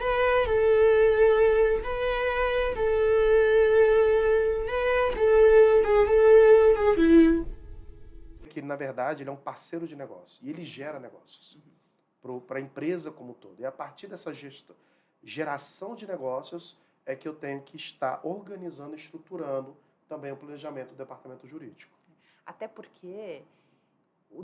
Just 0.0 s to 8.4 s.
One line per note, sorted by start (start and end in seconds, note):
0.00 0.45 B4
0.45 1.83 A4
1.83 2.75 B4
2.75 4.68 A4
4.68 5.13 B4
5.16 5.84 A4
5.84 6.07 G#4
6.07 6.75 A4
6.76 6.97 G#4
6.97 7.42 E4